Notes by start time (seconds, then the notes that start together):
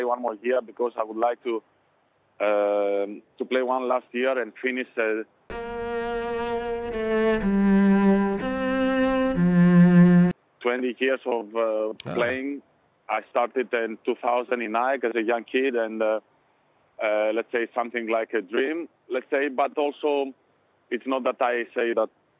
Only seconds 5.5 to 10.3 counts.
5.50 A#3
6.92 A3
7.42 G3
8.40 C4
9.35 F3